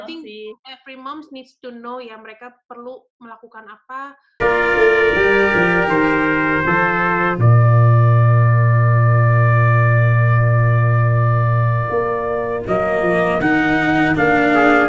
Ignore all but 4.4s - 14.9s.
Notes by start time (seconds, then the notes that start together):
4.40 A#3 F4 A#4 D5
4.76 A3
5.15 G3 G4
5.55 F3
5.87 D#3 C5
6.65 F3 F4 A4
7.38 A#2 A#4 D5
11.90 A#3
12.66 F#3 A#3 D#5
13.01 F3
13.40 D#3 D#4 F#5
14.15 A#3 D4 F5
14.54 G#4